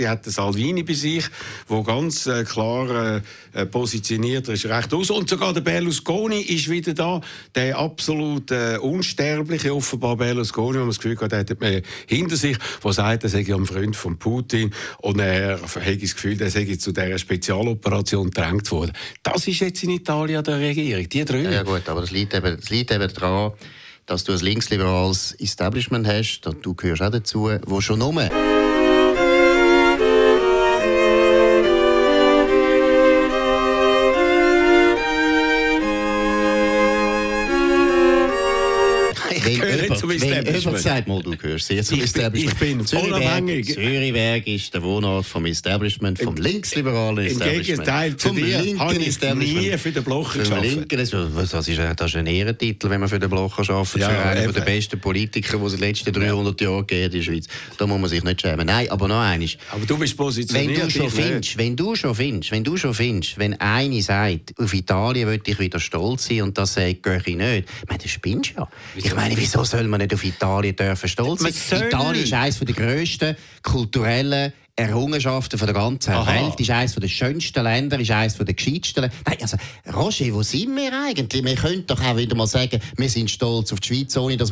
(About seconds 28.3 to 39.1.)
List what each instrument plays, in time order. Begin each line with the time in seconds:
28.30 cello C4, violin D#4 D#5, viola G#4
28.73 viola F#4
29.14 cello C#4, viola F4, violin C5 F5
29.55 violin A#4
29.96 cello C4, viola F#4, violin A4 D#5
30.37 cello A#3, violin A#4
30.80 cello A3, viola F4, violin C5
31.62 cello B3, violin G4 D5
32.06 viola D4
32.46 cello C4, viola D#4, violin C5
33.29 viola G4, violin C5 D#5
34.12 cello D4, viola F4, violin F5
34.59 violin A#4
34.95 viola D#4, cello D#4, violin G5
35.79 cello G#3, violin C5 G#5
37.46 cello C#4, viola F4, violin C#5
37.88 cello C4
38.27 cello A#3, viola G4, violin A#5